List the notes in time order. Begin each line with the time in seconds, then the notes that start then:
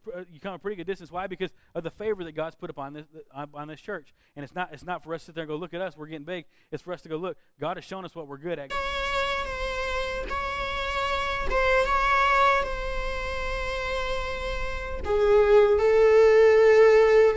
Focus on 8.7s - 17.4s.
8.70 C#5
9.45 C5
10.29 C#5
11.50 C5
11.85 C#5
12.63 C5
15.04 G#4
15.78 A4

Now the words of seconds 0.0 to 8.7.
Pr- you come a pretty good distance. Why? Because of the favor that God's put upon this uh, on this church. And it's not it's not for us to sit there and go look at us. We're getting big. It's for us to go look. God has shown us what we're good at.